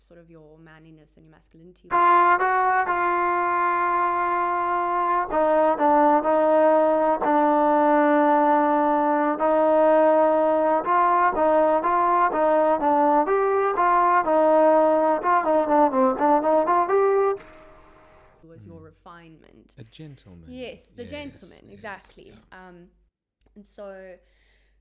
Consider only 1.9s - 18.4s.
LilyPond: \new Staff \with { instrumentName = "trombone" } { \time 4/4 \tempo 4 = 124 f'4 fis'4 f'2~ | f'2. dis'4 | d'4 dis'2 d'4~ | d'2.~ d'8 dis'8~ |
dis'2~ dis'8 f'4 dis'8~ | dis'8 f'4 dis'4 d'4 g'8~ | g'8 f'4 dis'2 f'8 | dis'8 d'8 c'8 d'8 dis'8 f'8 g'4 | }